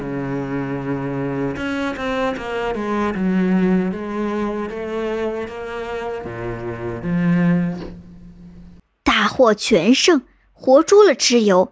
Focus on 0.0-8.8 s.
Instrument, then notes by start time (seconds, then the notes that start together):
cello
0.00 C#3
1.56 C#4
1.96 C4
2.37 A#3
2.74 G#3
3.14 F#3
3.91 G#3
4.69 A3
5.48 A#3
6.24 A#2
7.02 F3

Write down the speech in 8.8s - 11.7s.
大获全胜，活捉了蚩尤。